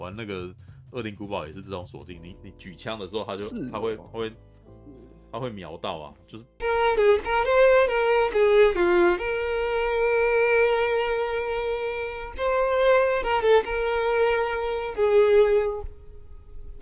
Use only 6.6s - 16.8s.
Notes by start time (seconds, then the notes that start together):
6.60 A#4
6.97 G#4
7.25 A#4
7.45 C5
7.87 A#4
8.33 G#4
8.75 F4
9.18 A#4
12.37 C5
13.23 A#4
13.42 A4
13.65 A#4
14.94 G#4